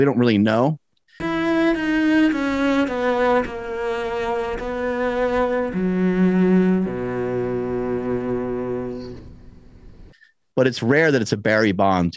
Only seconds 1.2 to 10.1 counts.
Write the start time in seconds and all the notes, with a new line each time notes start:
1.20 E4
1.75 D#4
2.32 C#4
2.87 B3
3.45 A#3
4.59 B3
5.73 F#3
6.86 B2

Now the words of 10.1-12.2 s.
but it's rare that it's a Barry Bonds.